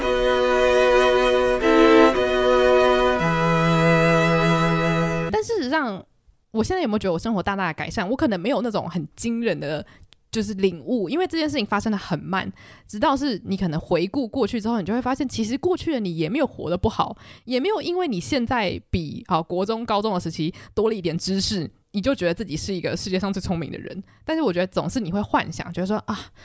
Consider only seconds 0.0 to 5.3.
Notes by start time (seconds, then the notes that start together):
0.00 B3 F#4 B4 D#5
1.59 C4 E4 A4 E5
2.10 B3 F#4 B4 D#5
3.18 E3 G#4 E5